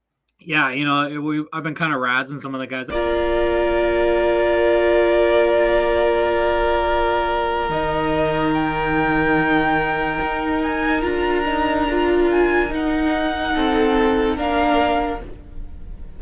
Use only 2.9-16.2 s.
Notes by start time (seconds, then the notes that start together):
2.90 A#3 F4 A#4 D5
7.69 D#3 D#4 D#5
8.54 G5
10.20 D#4
10.62 G#5
11.02 D4 F4 A#5
11.45 D#4
11.90 F4
12.30 G#5
12.69 D#4 F#5
13.54 C4 A4
14.36 A#3 D4 A#4 F5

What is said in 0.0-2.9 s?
yeah, you know, we I've been kind of razzing some of the guys.